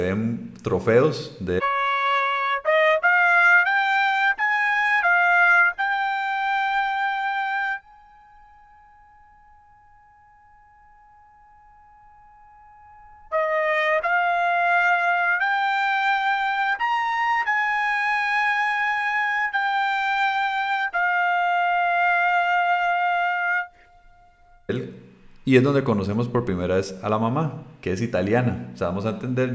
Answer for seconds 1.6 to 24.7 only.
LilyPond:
\new Staff \with { instrumentName = "trumpet" } { \time 4/4 \tempo 4 = 87 cis''4. dis''8 f''4 g''4 | gis''4 f''4 g''2~ | g''4 gis''2.~ | gis''1~ |
gis''4 dis''4 f''2 | g''2 ais''4 gis''4~ | gis''2 g''2 | f''1 | }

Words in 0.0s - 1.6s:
ven trofeos de